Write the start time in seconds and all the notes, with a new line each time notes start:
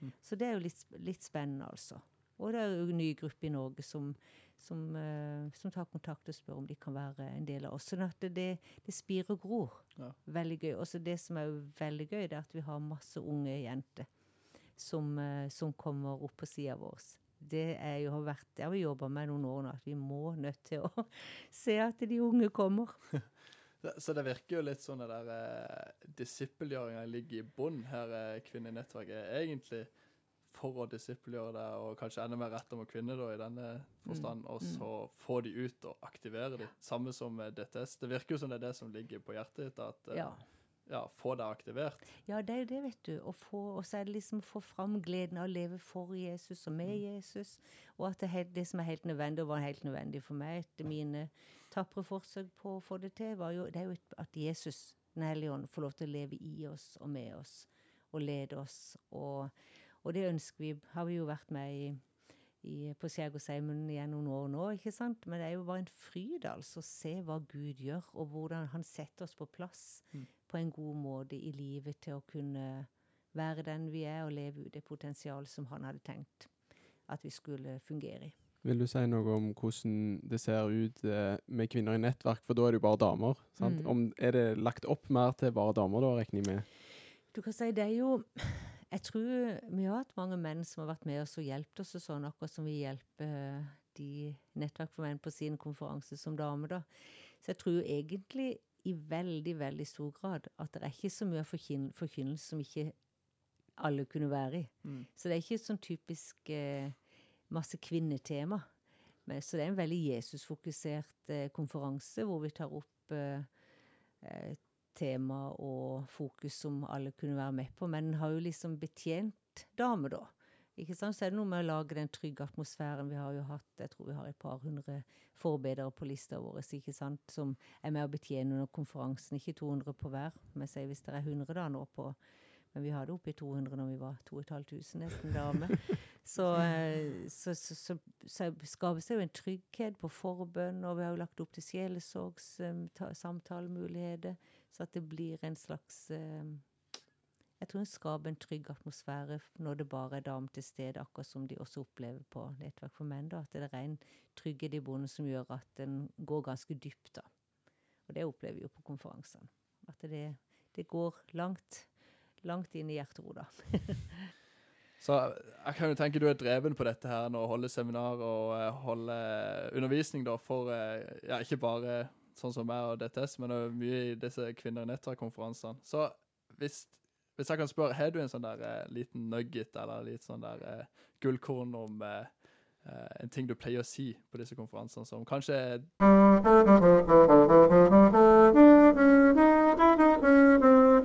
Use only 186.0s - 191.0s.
186.00 G3
186.43 A3
186.65 G3
186.80 F3
187.07 E3
187.27 D3
187.47 E3
187.68 F3
187.89 G3
188.11 A3
188.52 D4
188.94 C#4
189.34 D#4
189.78 E4
189.97 D#4
190.21 C#4
190.60 C4